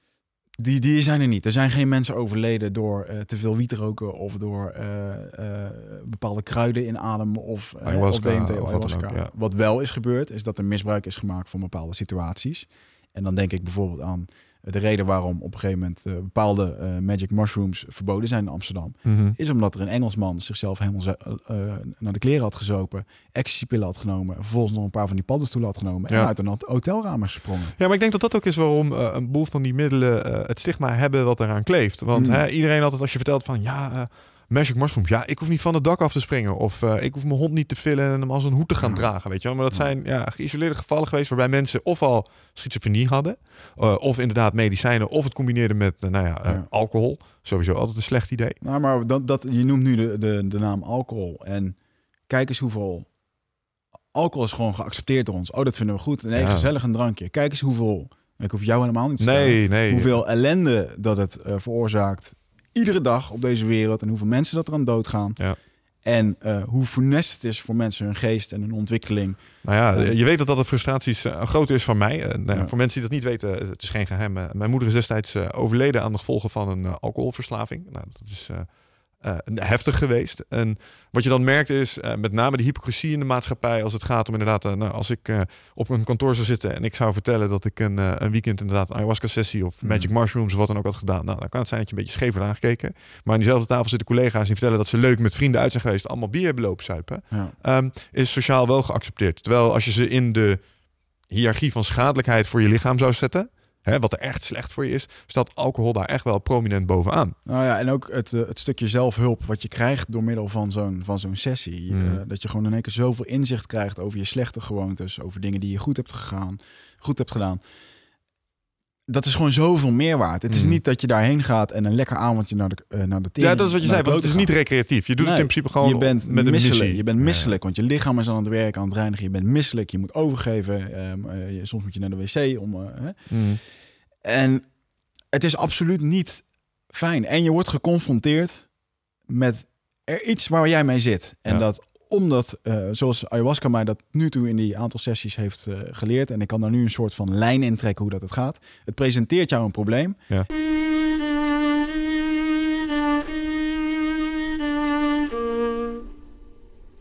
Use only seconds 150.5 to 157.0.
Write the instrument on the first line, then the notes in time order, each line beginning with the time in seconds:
viola
150.50 D#4
151.19 D4
151.87 D#4
152.88 D4
153.28 D#4
154.59 D4
155.31 A#3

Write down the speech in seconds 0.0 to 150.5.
die, die zijn er niet. Er zijn geen mensen overleden door uh, te veel wiet roken of door bepaalde kruiden inademen of, ayahuasca, of DMT of ayahuasca. Ook, ja. Wat wel is gebeurd, is dat er misbruik is gemaakt van bepaalde situaties. En dan denk ik bijvoorbeeld aan de reden waarom op een gegeven moment eh, bepaalde eh, magic mushrooms verboden zijn in Amsterdam, Mhm. is omdat er een Engelsman zichzelf helemaal eh, naar de kleren had gezopen, ecstasypillen had genomen, en vervolgens nog een paar van die paddenstoelen had genomen Ja. en uit een hot- hotelraam is gesprongen. Ja, maar ik denk dat dat ook is waarom een boel van die middelen het stigma hebben wat eraan kleeft. Want Mm. hè, iedereen altijd als je vertelt van ja, magic mushrooms, ja, ik hoef niet van het dak af te springen. Of eh, ik hoef mijn hond niet te villen en hem als een hoed te gaan dragen, weet je wel. Maar dat zijn ja, geïsoleerde gevallen geweest waarbij mensen ofwel schizofrenie hadden, eh, of inderdaad medicijnen, of het combineerden met eh, nou ja, alcohol. Sowieso altijd een slecht idee. Nou, maar dat, dat, je noemt nu de, de, de naam alcohol. En kijk eens hoeveel... Alcohol is gewoon geaccepteerd door ons. Oh, dat vinden we goed. Nee, Ja. gezellig een drankje. Kijk eens hoeveel... Ik hoef jou helemaal niet te vertellen. Nee, nee. Hoeveel ellende dat het veroorzaakt. Iedere dag op deze wereld. En hoeveel mensen dat er aan doodgaan. Ja. En eh, hoe funest het is voor mensen hun geest en hun ontwikkeling. Nou ja, je weet dat dat de frustraties eh, grote is van mij. Eh, nou ja. Voor mensen die dat niet weten, het is geen geheim. eh, mijn moeder is destijds overleden aan de gevolgen van een alcoholverslaving. Nou, dat is eh, heftig geweest. En wat je dan merkt is eh, met name de hypocrisie in de maatschappij als het gaat om inderdaad, eh, nou, als ik op een kantoor zou zitten en ik zou vertellen dat ik een, een weekend inderdaad een ayahuasca sessie of Mhm. magic mushrooms of wat dan ook had gedaan. Nou, dan kan het zijn dat je een beetje scheef wordt aangekeken. Maar aan diezelfde tafel zitten collega's die vertellen dat ze leuk met vrienden uit zijn geweest, allemaal bier hebben lopen zuipen Ja. ehm, is sociaal wel geaccepteerd. Terwijl als je ze in de hiërarchie van schadelijkheid voor je lichaam zou zetten, hè, wat er echt slecht voor je is, staat alcohol daar echt wel prominent bovenaan. Nou ja, en ook het, eh, het stukje zelfhulp wat je krijgt door middel van zo'n, van zo'n sessie. Mhm. Eh, dat je gewoon in één keer zoveel inzicht krijgt over je slechte gewoontes. Over dingen die je goed hebt, gegaan, goed hebt gedaan. Dat is gewoon zoveel meer waard. Het is Mhm. niet dat je daarheen gaat en een lekker avondje naar de, eh, naar de Ja, dat is wat je zei, want het is niet recreatief. Je doet het in principe gewoon je bent met een misselijk. Je bent misselijk, want je lichaam is aan het werk, aan het reinigen. Je bent misselijk, je moet overgeven. ehm, eh, je- soms moet je naar de wc om. eh. Mhm. En het is absoluut niet fijn. En je wordt geconfronteerd met er iets waar jij mee zit. En Ja. dat omdat, eh, zoals ayahuasca mij dat nu toe in die aantal sessies heeft eh, geleerd... en ik kan daar nu een soort van lijn in trekken hoe dat het gaat. Het presenteert jou een probleem Ja.